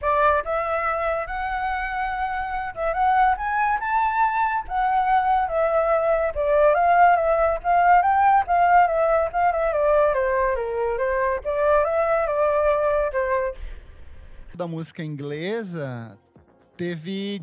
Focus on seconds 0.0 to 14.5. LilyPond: \new Staff \with { instrumentName = "flute" } { \time 4/4 \tempo 4 = 142 d''4 e''2 fis''4~ | fis''2~ fis''8 e''8 fis''4 | gis''4 a''2 fis''4~ | fis''4 e''2 d''4 |
f''4 e''4 f''4 g''4 | f''4 e''4 f''8 e''8 d''4 | c''4 ais'4 c''4 d''4 | e''4 d''2 c''4 | }